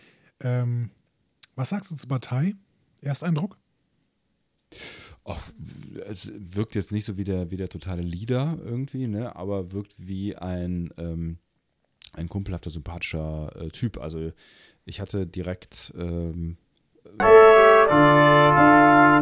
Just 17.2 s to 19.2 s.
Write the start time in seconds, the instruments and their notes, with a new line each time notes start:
17.20 tuba A3, trombone A4, trumpet C#5, clarinet E5
17.55 trombone G4
17.86 tuba D3, trombone F4, trumpet A4, clarinet D5
18.54 tuba D4, clarinet F5